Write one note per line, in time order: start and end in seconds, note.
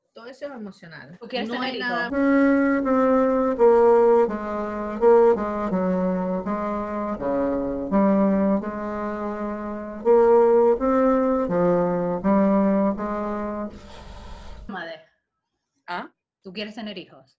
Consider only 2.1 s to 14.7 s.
2.10 2.82 C#4
2.83 3.56 C4
3.58 4.27 A#3
4.27 4.99 G#3
5.00 5.35 A#3
5.35 5.70 G#3
5.70 6.42 F#3
6.44 7.17 G#3
7.18 7.90 C#3
7.90 8.60 G3
8.60 10.04 G#3
10.04 10.76 A#3
10.79 11.48 C4
11.48 12.20 F3
12.22 12.94 G3
12.96 13.69 G#3